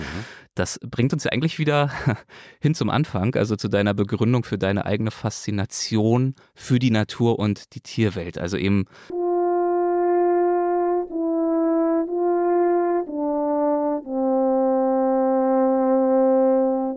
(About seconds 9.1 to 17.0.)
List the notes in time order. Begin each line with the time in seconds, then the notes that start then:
9.10 F4
11.10 E4
12.07 F4
13.07 D4
14.04 C4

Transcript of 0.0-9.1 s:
Mhm. Das bringt uns ja eigentlich wieder hin zum Anfang, also zu deiner Begründung für deine eigene Faszination für die Natur und die Tierwelt, also eben